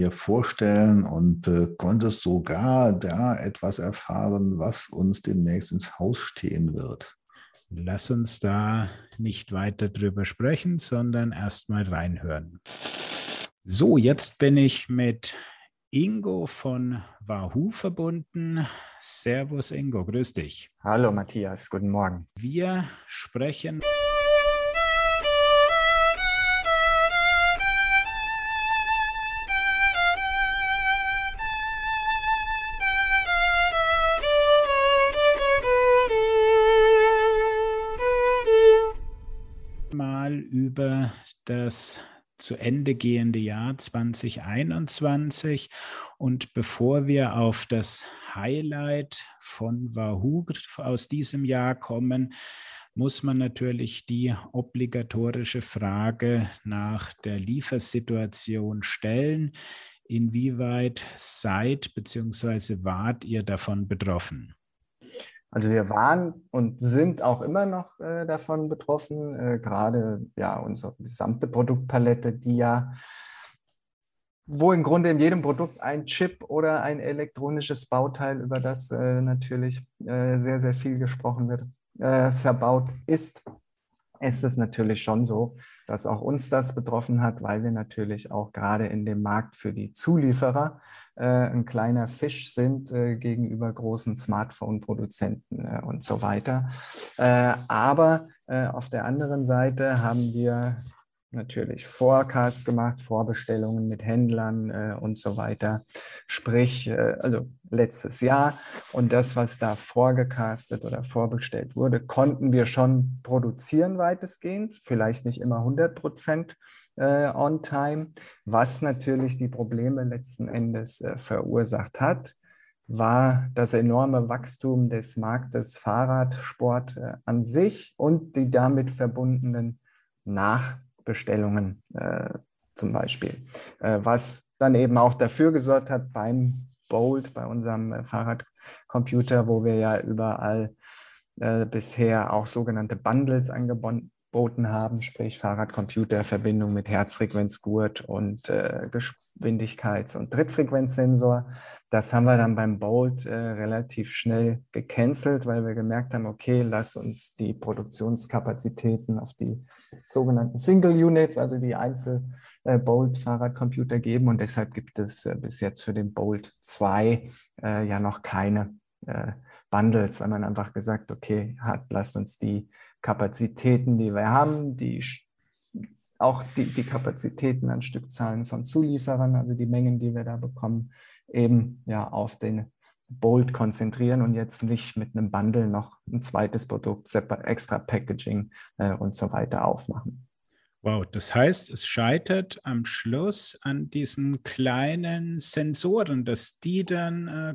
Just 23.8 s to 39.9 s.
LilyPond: \new Staff \with { instrumentName = "violin" } { \time 4/4 \tempo 4 = 127 d''2 e''4 d''4 | e''4 fis''4 e''4 f''4 | g''4 a''2. | g''4 f''8 g''2~ g''8 |
a''2. g''4 | f''4 e''4 d''4 cis''4 | d''8 cis''8 b'4 a'2~ | a'2 b'4 a'4 | }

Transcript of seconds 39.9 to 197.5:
mal über das zu Ende gehende Jahr 2021. Und bevor wir auf das Highlight von Wahoo aus diesem Jahr kommen, muss man natürlich die obligatorische Frage nach der Liefersituation stellen. Inwieweit seid bzw. wart ihr davon betroffen? Also wir waren und sind auch immer noch äh, davon betroffen, äh, gerade ja unsere gesamte Produktpalette, die ja, wo im Grunde in jedem Produkt ein Chip oder ein elektronisches Bauteil, über das äh, natürlich äh, sehr, sehr viel gesprochen wird, äh, verbaut ist, ist es natürlich schon so, dass auch uns das betroffen hat, weil wir natürlich auch gerade in dem Markt für die Zulieferer äh, ein kleiner Fisch sind äh, gegenüber großen Smartphone-Produzenten äh, und so weiter. Äh, aber äh, auf der anderen Seite haben wir natürlich Forecast gemacht, Vorbestellungen mit Händlern äh, und so weiter. Sprich, äh, also letztes Jahr und das, was da vorgecastet oder vorbestellt wurde, konnten wir schon produzieren weitestgehend, vielleicht nicht immer 100 Prozent äh, on time, was natürlich die Probleme letzten Endes äh, verursacht hat war das enorme Wachstum des Marktes Fahrradsport äh, an sich und die damit verbundenen Nachbestellungen äh, zum Beispiel, äh, was dann eben auch dafür gesorgt hat beim Bolt, bei unserem äh, Fahrradcomputer, wo wir ja überall äh, bisher auch sogenannte Bundles angeboten haben, sprich Fahrradcomputer, Verbindung mit Herzfrequenzgurt und äh, Geschwindigkeits- und Trittfrequenzsensor. Das haben wir dann beim Bolt äh, relativ schnell gecancelt, weil wir gemerkt haben, okay, lass uns die Produktionskapazitäten auf die sogenannten Single Units, also die Einzel-Bolt-Fahrradcomputer geben. Und deshalb gibt es äh, bis jetzt für den Bolt 2 äh, ja noch keine äh, Bundles, weil man einfach gesagt, okay, hat, lasst uns die Kapazitäten, die wir haben, die auch die, die Kapazitäten an Stückzahlen von Zulieferern, also die Mengen, die wir da bekommen, eben ja auf den Bolt konzentrieren und jetzt nicht mit einem Bundle noch ein zweites Produkt, extra Packaging äh, und so weiter aufmachen. Wow, das heißt, es scheitert am Schluss an diesen kleinen Sensoren, dass die dann äh,